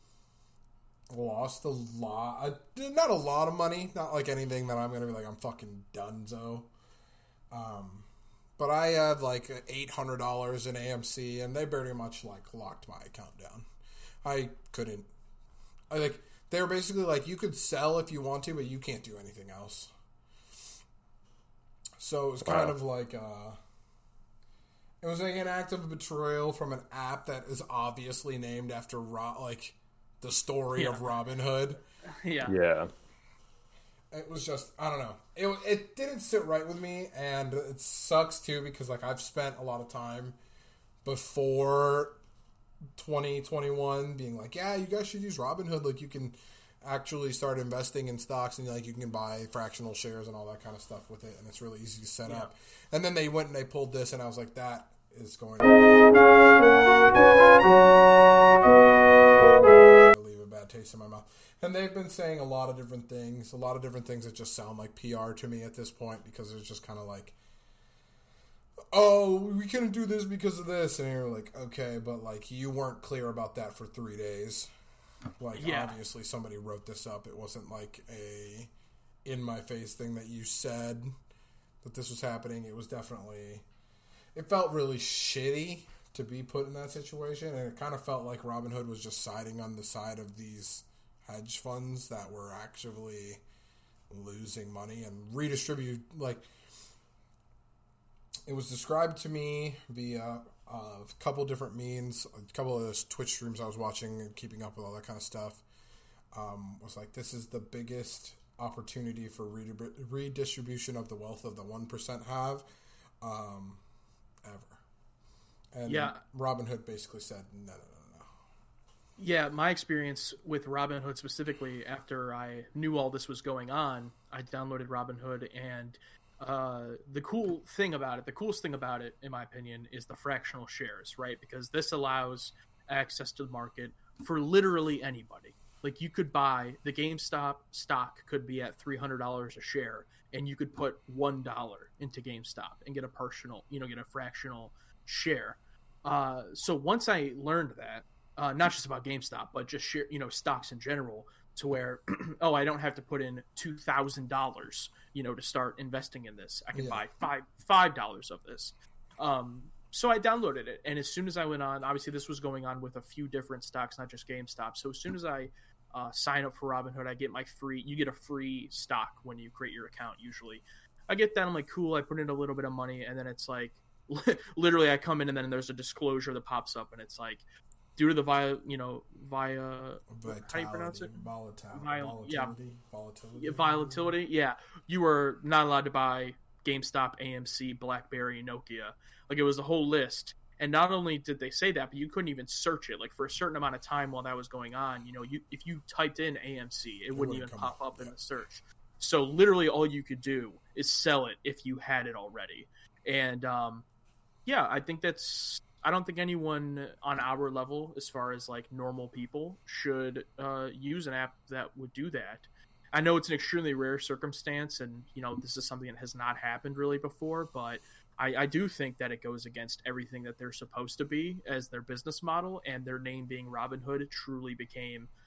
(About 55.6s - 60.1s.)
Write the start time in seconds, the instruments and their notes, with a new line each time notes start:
55.60 tuba C4, trombone D#4, horn G#4, trumpet D#5
56.12 tuba C#4, trombone C#4, trumpet F5
56.59 tuba A#3, horn A#4, trumpet F#5
56.85 trombone F#4
57.13 tuba C#4, horn B4, trumpet G#5
57.39 trombone F4
57.59 tuba F#3, trombone F#4, horn C#5, trumpet A#5
58.62 tuba B3, horn B4, trumpet D#5
59.40 tuba A#3
59.62 tuba G#3, trombone G#4, trumpet E5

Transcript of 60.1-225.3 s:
to leave a bad taste in my mouth. And they've been saying a lot of different things, a lot of different things that just sound like PR to me at this point because it's just kind of like, oh, we couldn't do this because of this. And you're like, okay, but like you weren't clear about that for three days. Like, yeah. obviously, somebody wrote this up. It wasn't like a in my face thing that you said that this was happening. It was definitely, it felt really shitty to be put in that situation, and it kind of felt like Robinhood was just siding on the side of these hedge funds that were actually losing money and redistribute like it was described to me via a couple different means a couple of those twitch streams i was watching and keeping up with all that kind of stuff um, was like this is the biggest opportunity for redistribution of the wealth of the 1% have um, ever and yeah. Robinhood basically said, no, no, no, no. Yeah, my experience with Robinhood specifically, after I knew all this was going on, I downloaded Robinhood, and uh, the cool thing about it, the coolest thing about it, in my opinion, is the fractional shares, right? Because this allows access to the market for literally anybody. Like you could buy the GameStop stock could be at three hundred dollars a share, and you could put one dollar into GameStop and get a personal, you know, get a fractional share. Uh, so once I learned that, uh, not just about GameStop, but just share, you know, stocks in general, to where, oh, I don't have to put in two thousand dollars, you know, to start investing in this. I can Yeah. buy five five dollars of this. Um, so I downloaded it, and as soon as I went on, obviously this was going on with a few different stocks, not just GameStop. So as soon as I uh, sign up for Robinhood, I get my free. You get a free stock when you create your account. Usually, I get that. I'm like, cool. I put in a little bit of money, and then it's like, literally, I come in, and then there's a disclosure that pops up, and it's like, due to the via, you know, via Vitality, how you pronounce it? Volatility. Vol- yeah. volatility. Volatility. Yeah, volatility. Yeah, you were not allowed to buy GameStop, AMC, BlackBerry, Nokia. Like it was the whole list. And not only did they say that, but you couldn't even search it. Like for a certain amount of time while that was going on, you know, you if you typed in AMC, it, wouldn't wouldn't even pop up, up in yeah. the search. So literally, all you could do is sell it if you had it already. And um, yeah, I think that's. I don't think anyone on our level, as far as like normal people, should uh, use an app that would do that. I know it's an extremely rare circumstance, and you know this is something that has not happened really before. But I, I do think that it goes against everything that they're supposed to be as their business model, and their name being Robinhood truly became